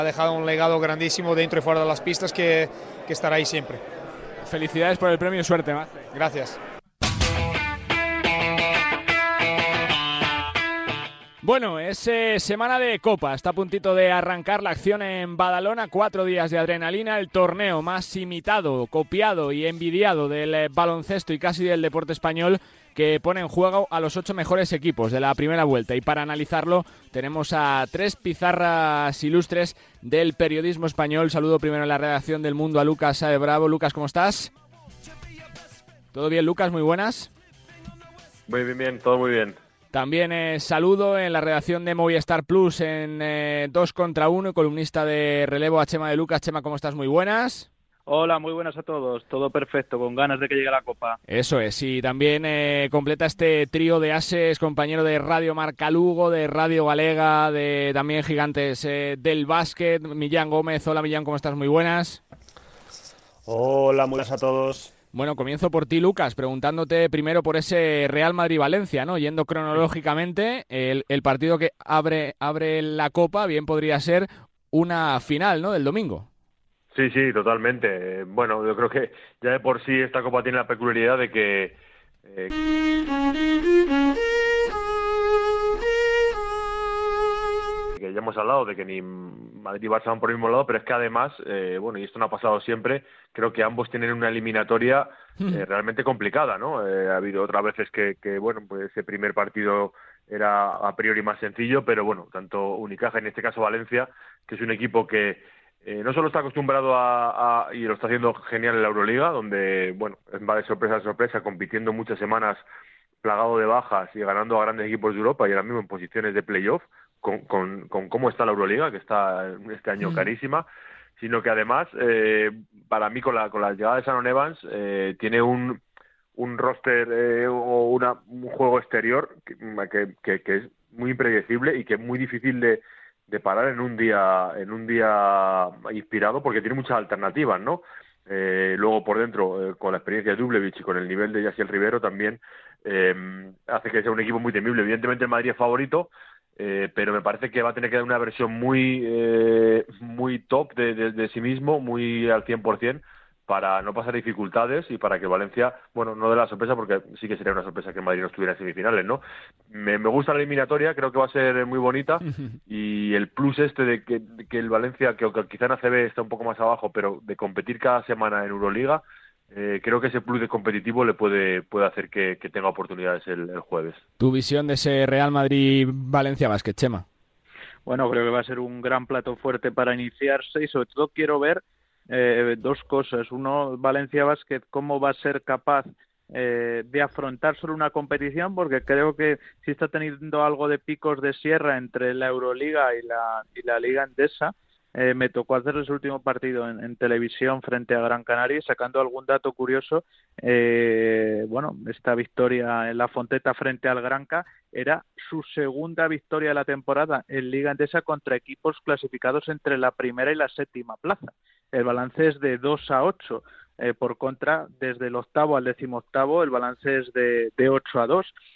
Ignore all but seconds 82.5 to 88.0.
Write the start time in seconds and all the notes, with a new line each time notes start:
82.50 D#4
83.07 C#4
83.34 D#4
83.63 F4
83.87 C#4
84.15 A#4
84.70 G#4
85.81 A#4
86.33 G#4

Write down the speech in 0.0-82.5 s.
dejado un legado grandísimo dentro y fuera de las pistas que, que estará ahí siempre. Felicidades por el premio y suerte, Marce. Gracias. Bueno, es eh, semana de Copa. Está a puntito de arrancar la acción en Badalona. Cuatro días de adrenalina. El torneo más imitado, copiado y envidiado del eh, baloncesto y casi del deporte español que pone en juego a los ocho mejores equipos de la primera vuelta. Y para analizarlo tenemos a tres pizarras ilustres del periodismo español. Saludo primero en la redacción del Mundo a Lucas Sae Bravo. Lucas, ¿cómo estás? ¿Todo bien, Lucas? Muy buenas. Muy bien, bien, todo muy bien. También eh, saludo en la redacción de Movistar Plus en 2 eh, contra 1 y columnista de relevo a Chema de Lucas. Chema, ¿cómo estás? Muy buenas. Hola, muy buenas a todos. Todo perfecto, con ganas de que llegue la Copa. Eso es, y también eh, completa este trío de ases, compañero de Radio Marca Lugo, de Radio Galega, de también gigantes del básquet, Millán Gómez. Hola Millán, ¿cómo estás? Muy buenas. Hola, muy buenas a todos. Bueno, comienzo por ti, Lucas, preguntándote primero por ese Real Madrid-Valencia, ¿no? Yendo cronológicamente, el, partido que abre, abre la Copa bien podría ser una final, ¿no? Del domingo. Sí, sí, totalmente. Bueno, yo creo que ya de por sí esta Copa tiene la peculiaridad de que, eh,